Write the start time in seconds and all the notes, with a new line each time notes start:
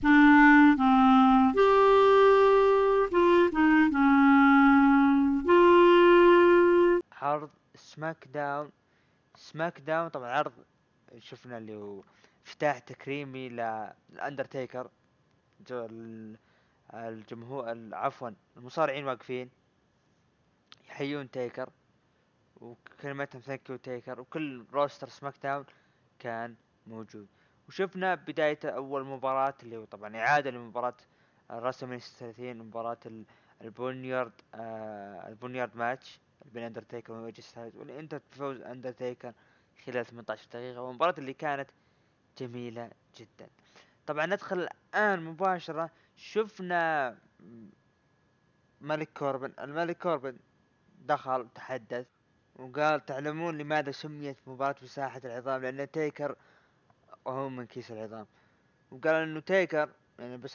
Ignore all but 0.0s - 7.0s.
0.02 D4
0.77 C4
1.53 G4
3.11 F4
3.51 D#4
3.90 C#4
5.45 F4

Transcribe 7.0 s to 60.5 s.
عرض سماكداون سماكداون طبعا عرض شفنا اللي هو افتتاح تكريمي للأندرتيكر الجمهور عفوا المصارعين واقفين يحيون تيكر وكلمتهم thank you تيكر وكل roster سماك داون كان موجود. وشفنا بداية أول مباراة اللي هو طبعا إعادة لمباراة راسل 30 مباراة ال Boneyard آه ال Boneyard match بين أندرتيكر و AJ واللي انتهت بفوز أندرتيكر خلال 18 دقيقة والمباراة اللي كانت جميلة جدا. طبعا ندخل الآن مباشرة شفنا ملك كوربن. الملك كوربن دخل تحدث وقال تعلمون لماذا سميت مباراة بساحة العظام لأن تيكر وهو من كيس العظام. وقال إنه تيكر يعني بس